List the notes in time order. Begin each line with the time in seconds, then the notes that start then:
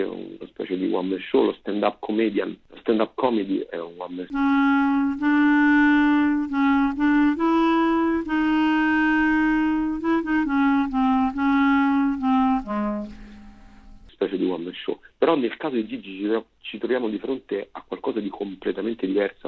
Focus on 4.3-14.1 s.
4.30 C#4
5.18 D4
6.49 C#4
6.96 D4
7.36 E4
8.25 D#4
10.00 E4
10.22 D#4
10.44 C#4
10.88 C4
11.33 C#4
12.18 C4
12.62 G#3